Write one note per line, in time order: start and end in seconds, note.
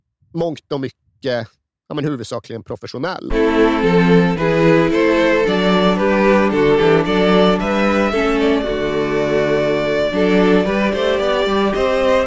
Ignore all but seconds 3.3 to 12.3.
3.30 3.82 A3
3.30 4.37 C4
3.30 3.83 E4
3.30 4.36 A4
3.82 4.36 F3
3.82 4.37 A4
4.36 4.90 E3
4.36 5.44 E4
4.36 4.90 G#4
4.36 4.89 B4
4.90 5.44 A3
4.90 5.97 A4
4.90 5.46 C5
5.44 5.98 F#3
5.44 8.12 D4
5.44 5.96 D5
5.96 6.52 G3
5.96 6.52 G4
5.96 6.50 B4
6.51 6.78 D3
6.51 6.77 F#4
6.51 7.05 A4
6.77 7.05 E3
6.77 7.04 G4
7.05 7.59 F#3
7.05 7.59 A4
7.05 7.58 D5
7.59 8.12 G3
7.59 8.11 B4
7.59 8.39 E5
8.11 8.66 A3
8.11 8.64 C#4
8.11 8.63 A4
8.40 11.73 D5
8.63 10.12 D3
8.63 10.11 A3
8.63 10.10 F#4
10.12 10.65 F#3
10.12 10.65 D4
10.12 10.65 A4
10.65 10.92 G3
10.65 12.26 G4
10.65 10.92 B4
10.93 11.19 A3
10.93 11.19 C5
11.19 11.46 B3
11.19 11.73 D5
11.46 11.72 G3
11.73 12.26 C4
11.73 12.26 C5
11.73 12.26 D#5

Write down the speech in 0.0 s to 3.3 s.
mångt och mycket ja, men huvudsakligen professionell.